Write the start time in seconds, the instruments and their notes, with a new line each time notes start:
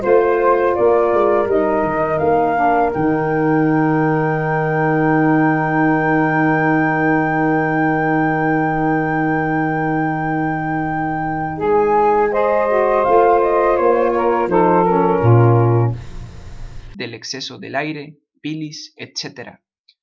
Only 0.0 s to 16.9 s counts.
0.00 tuba A3, saxophone F4 C5, flute C5
0.75 tuba A#3, saxophone A#4, flute D5
1.13 tuba G#3
1.46 tuba G3, saxophone D#4, flute D#5
1.83 tuba D#3
2.18 tuba A#3, flute F5
2.55 saxophone D4
2.93 tuba D#3, saxophone D#4, flute G5
11.57 tuba G#3, saxophone G#4
11.64 flute G#5
12.31 saxophone G#4 C5, flute D#5
12.68 saxophone F#4
13.04 tuba A3, saxophone F4, flute F5
13.41 flute D#5
13.76 tuba A#3, flute C#5
14.15 saxophone A#4
14.47 tuba F3, saxophone D#4 A4, flute C5
14.84 saxophone C#4, flute A#4
15.20 tuba A#2, saxophone F4